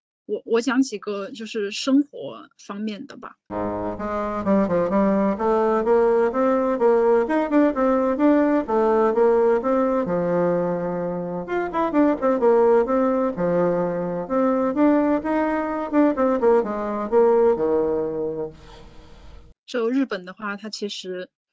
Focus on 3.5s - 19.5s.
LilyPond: \new Staff \with { instrumentName = "bassoon" } { \time 4/4 \tempo 4 = 128 gis,4 gis4 g8 f8 g4 | a4 ais4 c'4 ais4 | dis'8 d'8 c'4 d'4 a4 | ais4 c'4 f2~ |
f4 f'8 e'8 d'8 c'8 ais4 | c'4 f2 c'4 | d'4 dis'4. d'8 c'8 ais8 | gis4 ais4 dis2 | }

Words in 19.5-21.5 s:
就日本的话，它其实